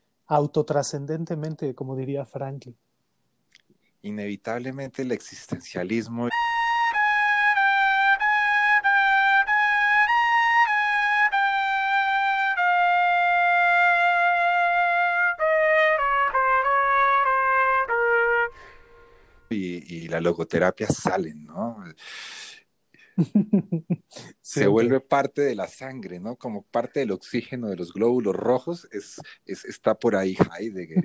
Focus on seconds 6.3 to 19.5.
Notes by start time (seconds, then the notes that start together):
6.30 A#5
6.93 G#5
7.55 G5
8.19 G#5
8.83 G5
9.46 G#5
10.07 A#5
10.66 G#5
11.31 G5
12.56 F5
15.38 D#5
15.98 C#5
16.33 C5
16.63 C#5
17.25 C5
17.88 A#4